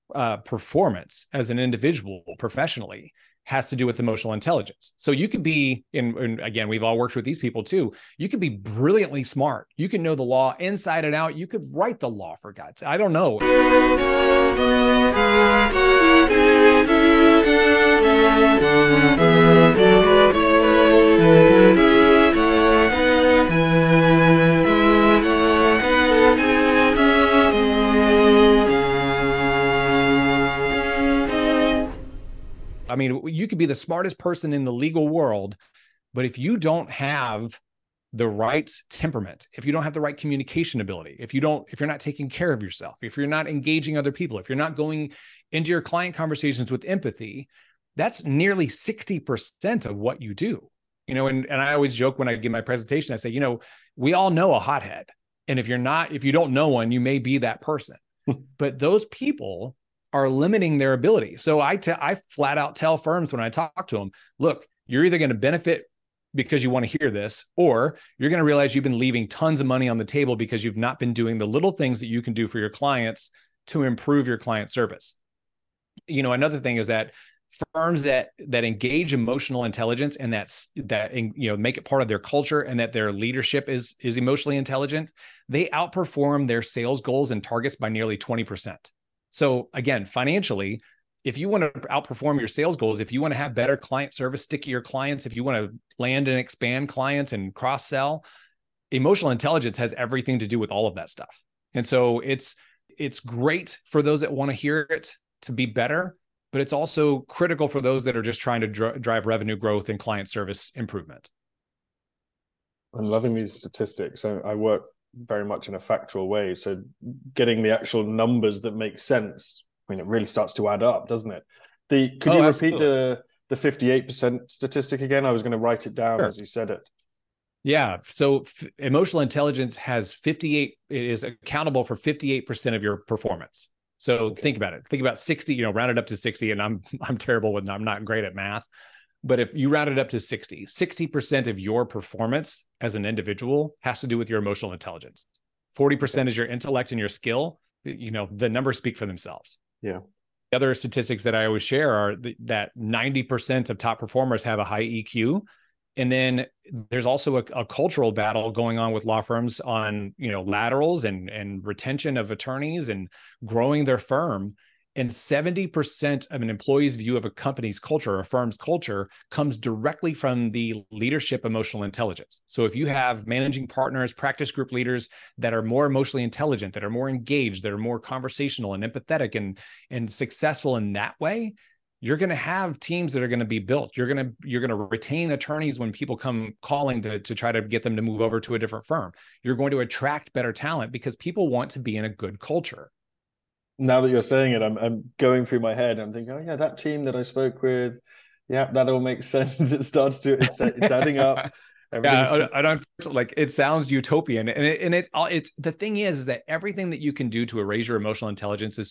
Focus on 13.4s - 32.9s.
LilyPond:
<<
  \new Staff \with { instrumentName = "violin" } { \time 4/4 \tempo 4 = 104 b'4 cis''4 dis''4 f''4 | fis''4 gis''4 e''4 fis''4 | e''4 fis''4 e''4 d''4 | cis''4. b'4 e''4 fis''8~ |
fis''4. gis''2 e''8~ | e''8 fis''2 gis''4 e''8~ | e''8 dis''2 f''4.~ | f''2. dis''4 | }
  \new Staff \with { instrumentName = "violin" } { \time 4/4 fis'2. b'4 | cis''4 gis'4 a'2~ | a'2 gis'4 a'8 b'8 | cis''8 b'8 a'4. gis'4 cis''8~ |
cis''8 b'2.~ b'8~ | b'8 cis''4 b'8 a'8 gis'4.~ | gis'1~ | gis'1 | }
  \new Staff \with { instrumentName = "viola" } { \time 4/4 dis'4 cis'4 b4 gis'4 | fis'8 e'8 dis'4 e'4 d'4 | cis'4 d'8 cis'8 b4 fis'4 | e'1~ |
e'8 dis'4 e'2~ e'8~ | e'4. dis'2 cis'8~ | cis'8 c'2 cis'4.~ | cis'2. dis'4 | }
  \new Staff \with { instrumentName = "cello" } { \time 4/4 b4 ais4 b4 gis4 | ais4 c'4 cis'4 d'4 | a4 d4 e4 fis8 gis8 | a4. e8 fis8 cis'4 a8~ |
a8 b4 e2 gis8~ | gis8 a4 b4 c'4 cis'8~ | cis'8 gis2 cis4.~ | cis2 cis'4 c'4 | }
>>